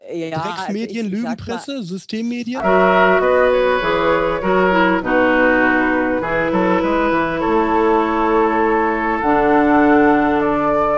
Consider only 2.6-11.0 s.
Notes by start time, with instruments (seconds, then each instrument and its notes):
2.60 bassoon F#3, clarinet F#4, oboe A#4, flute E5
3.19 bassoon B3, oboe B4, flute D#5
3.51 flute C#5
3.81 bassoon E3, clarinet G#4
4.41 bassoon F#3, clarinet F#4, oboe A#4
4.71 clarinet E4
5.01 bassoon B2, clarinet D#4, oboe F#4, flute B4
6.20 bassoon E3, clarinet E4, oboe G#4
6.51 bassoon F#3, oboe A4
6.82 bassoon G#3, oboe B4
7.10 bassoon E3
7.39 oboe A4, flute C#5
7.46 bassoon A3
9.20 bassoon D3, clarinet D4, flute F#5
10.40 flute D5